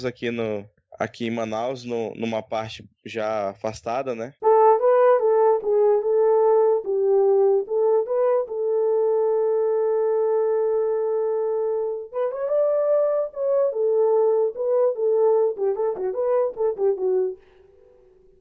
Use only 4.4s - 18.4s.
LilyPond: \new Staff \with { instrumentName = "horn" } { \time 4/4 \tempo 4 = 148 a'4 b'4 a'4 gis'4 | a'2 g'2 | a'4 b'4 a'2~ | a'1~ |
a'2. b'8 cis''8 | d''2 cis''4 a'4~ | a'4 b'4 a'4. g'8 | a'8 fis'8 b'4 a'8 g'8 fis'4 | }